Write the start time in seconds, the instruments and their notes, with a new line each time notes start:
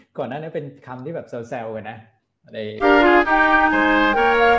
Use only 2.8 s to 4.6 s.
2.80 bassoon D4, clarinet G4, oboe A#4, flute F5
3.00 clarinet F4, oboe G#4
3.24 clarinet D#4, bassoon D#4, oboe G4, flute G5
3.69 bassoon G#3, oboe C5, flute G#5
4.12 bassoon A#3, clarinet A#4, oboe C#5, flute G5
4.39 flute F5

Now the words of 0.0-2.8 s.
ก่อนหน้านี้เป็นคำที่แบบเซลล์กันนะใน